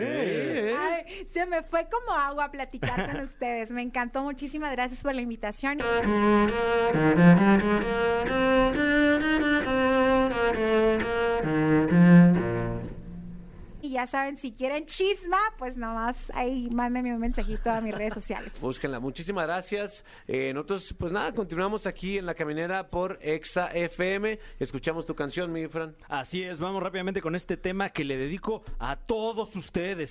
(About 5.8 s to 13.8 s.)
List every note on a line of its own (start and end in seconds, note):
5.80 6.03 A#3
6.04 6.48 G#3
6.48 6.94 A#3
6.94 7.16 D#3
7.16 7.37 F3
7.37 7.59 G3
7.60 7.81 G#3
7.81 8.26 A#3
8.28 8.73 C4
8.75 9.20 D4
9.21 9.41 D#4
9.41 9.63 D4
9.64 10.31 C4
10.31 10.54 A#3
10.55 11.00 A3
11.02 11.43 A#3
11.43 11.88 D#3
11.90 12.35 F3
12.38 12.83 A#2